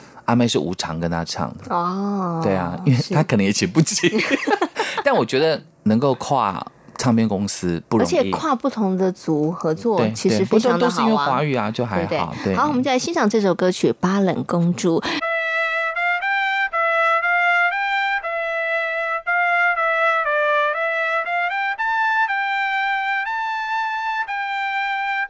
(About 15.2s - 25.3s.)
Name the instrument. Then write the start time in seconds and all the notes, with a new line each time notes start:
trumpet
15.20 E5
15.95 F5
16.21 G5
16.71 E5
17.22 F5
17.71 G5
18.22 E5
19.26 F5
19.76 E5
20.24 D5
20.74 E5
21.25 F5
21.49 G5
21.78 A5
22.28 G5
23.25 A5
24.27 G5